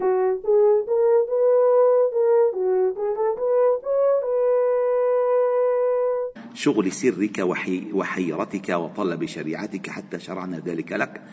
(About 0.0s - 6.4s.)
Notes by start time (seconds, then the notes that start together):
0.00 F#4
0.44 G#4
0.87 A#4
1.27 B4
2.12 A#4
2.52 F#4
2.96 G#4
3.16 A4
3.37 B4
3.82 C#5
4.22 B4